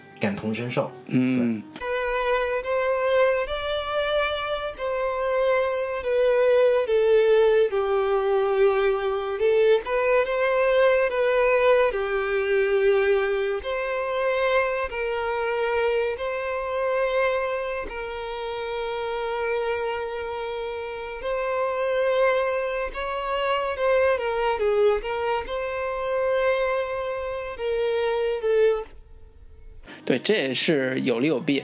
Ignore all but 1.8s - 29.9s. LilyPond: \new Staff \with { instrumentName = "violin" } { \time 4/4 \tempo 4 = 71 b'4 c''4 d''4. c''8~ | c''4 b'4 a'4 g'4~ | g'4 a'8 b'8 c''4 b'4 | g'2 c''4. ais'8~ |
ais'4 c''2 ais'4~ | ais'2. c''4~ | c''4 cis''4 c''8 ais'8 gis'8 ais'8 | c''2~ c''8 ais'4 a'8 | }